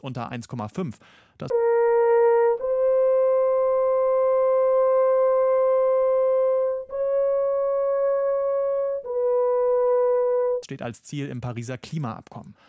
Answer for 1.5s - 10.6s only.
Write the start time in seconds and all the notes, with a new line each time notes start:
1.50 A#4
2.60 C5
6.89 C#5
9.04 B4